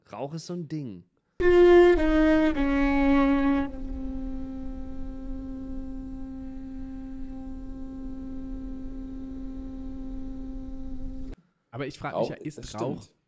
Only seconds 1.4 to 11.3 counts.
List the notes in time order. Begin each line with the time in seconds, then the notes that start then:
1.40 F4
1.97 D#4
2.55 C#4
3.66 C4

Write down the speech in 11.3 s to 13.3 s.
Aber ich frage mich ja, ist Rauch stimmt.